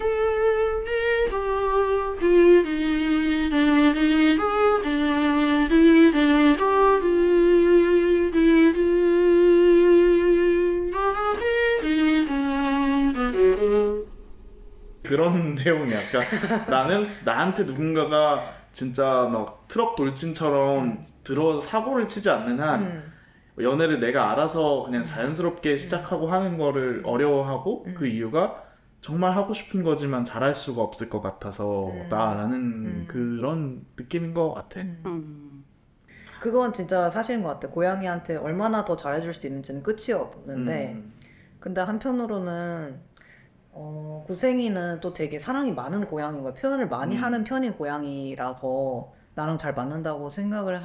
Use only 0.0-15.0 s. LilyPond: \new Staff \with { instrumentName = "viola" } { \time 4/4 \tempo 4 = 137 a'2 ais'4 g'4~ | g'4 f'4 dis'2 | d'4 dis'4 gis'4 d'4~ | d'4 e'4 d'4 g'4 |
f'2. e'4 | f'1~ | f'4 g'8 gis'8 ais'4 dis'4 | cis'2 b8 fis8 gis4 | }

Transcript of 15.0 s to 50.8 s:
그런 내용이야. 그러니까 나는 나한테 누군가가 진짜 막 트럭 돌진처럼 들어 사고를 치지 않는 한 연애를 내가 알아서 그냥 자연스럽게 시작하고 하는 거를 어려워하고 그 이유가 정말 하고 싶은 거지만 잘할 수가 없을 것 같아서 나라는 그런 느낌인 것 같아. 음. 그건 진짜 사실인 것 같아. 고양이한테 얼마나 더 잘해줄 수 있는지는 끝이 없는데, 음. 근데 한편으로는 어, 구생이는 또 되게 사랑이 많은 고양이인 거야. 표현을 많이 하는 편인 고양이라서 나랑 잘 맞는다고 생각을